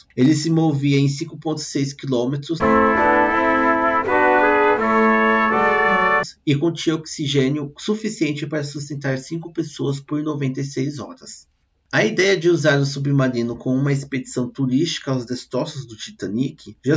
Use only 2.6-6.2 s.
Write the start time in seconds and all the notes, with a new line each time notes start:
2.60 A3 C4 E4 A4
2.96 B3 D4
3.31 C4 E4
4.06 B3 D4 F#4 B4
4.41 G#4
4.77 A3 E4 A4 C#5
5.51 G#3 F#4 D5
5.89 F#3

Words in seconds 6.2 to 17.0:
e continha oxigênio suficiente para sustentar 5 pessoas por 96 horas. A ideia de usar o submarino como uma expedição turística aos destroços do Titanic já